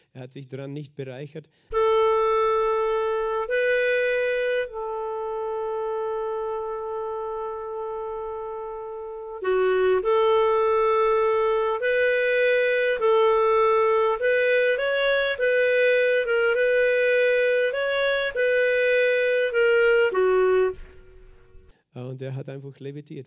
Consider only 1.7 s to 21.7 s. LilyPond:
\new Staff \with { instrumentName = "clarinet" } { \time 4/4 \tempo 4 = 101 a'2. b'4~ | b'4 a'2.~ | a'1~ | a'4 fis'4 a'2~ |
a'4 b'2 a'4~ | a'4 b'4 cis''4 b'4~ | b'8 ais'8 b'2 cis''4 | b'2 ais'4 fis'4 | }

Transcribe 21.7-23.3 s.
äh, und er hat einfach levitiert.